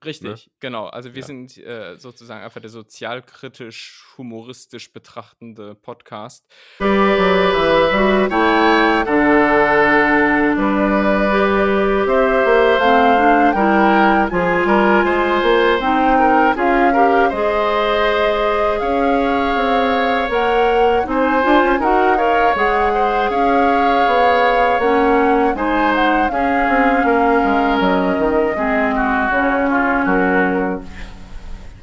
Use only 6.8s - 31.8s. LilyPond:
<<
  \new Staff \with { instrumentName = "flute" } { \time 4/4 \tempo 4 = 80 d''4 e''4 g''4 fis''4~ | fis''4 d''2 e''4 | f''4 g''4 gis''2 | g''4 f''4 dis''2 |
f''2 fis''4 gis''4 | fis''8 f''8 fis''4 f''2 | fis''4 gis''8 fis''8 f''2 | dis''2 cis''4 ais'4 | }
  \new Staff \with { instrumentName = "oboe" } { \time 4/4 b'2 cis''4 a'4~ | a'4 b'2 c''4~ | c''4 ais'4 gis'8 ais'8 c''4~ | c''8 ais'8 gis'8 ais'8 c''2 |
cis''2. c''4 | ais'8 cis''4 c''8 cis''2~ | cis''4 c''4 gis'4 ais'4~ | ais'4 gis'8 fis'4 f'8 fis'4 | }
  \new Staff \with { instrumentName = "clarinet" } { \time 4/4 g'4. fis'8 e'4 d'4~ | d'2 g'2 | c'8 d'8 e'4 f'2 | dis'4 f'8 g'8 gis'2~ |
gis'2 ais'4 dis'8 f'8 | fis'8 ais'8 gis'2. | cis'4 dis'4 cis'2~ | cis'4 c'4 cis'2 | }
  \new Staff \with { instrumentName = "bassoon" } { \time 4/4 g8 fis8 e8 g8 a4 d4~ | d4 g2 c'8 ais8 | a4 g4 f8 g8 gis8 ais8 | c'4 cis'4 gis2 |
cis'4 c'4 ais4 c'8 d'16 cis'16 | dis'4 gis4 cis'4 b4 | ais4 gis4 cis'8 c'8 ais8 gis8 | fis8 dis8 gis4 cis4 fis4 | }
>>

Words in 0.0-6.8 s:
Richtig, genau. Also wir Ja. sind äh, sozusagen einfach der sozialkritisch, humoristisch betrachtende Podcast.